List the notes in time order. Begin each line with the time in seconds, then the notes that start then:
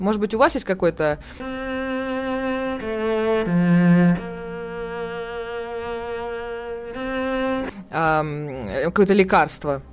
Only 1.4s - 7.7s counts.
1.40 C4
2.80 A3
3.45 F3
4.17 A#3
6.94 C4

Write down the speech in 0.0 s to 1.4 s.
Может быть, у вас есть какое-то